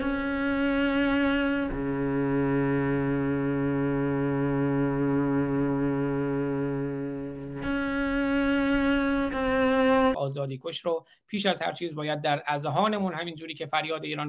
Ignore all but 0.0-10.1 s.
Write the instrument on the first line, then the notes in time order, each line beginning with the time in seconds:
cello
0.00 C#4
1.72 C#3
7.62 C#4
9.32 C4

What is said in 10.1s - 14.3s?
آزادی کش رو پیش از هر چیز باید در اذهانمون همین جوری که فریاد ایران